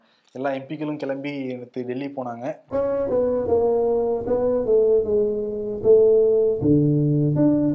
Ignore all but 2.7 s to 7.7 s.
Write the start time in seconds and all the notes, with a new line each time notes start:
2.71 C#4
3.09 B3
3.47 A#3
4.26 B3
4.65 A3
5.04 G#3
5.83 A3
6.61 D3
7.35 D4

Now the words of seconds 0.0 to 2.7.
எல்லா எம்பிக்களும் கிளம்பி டெல்லி போனாங்க.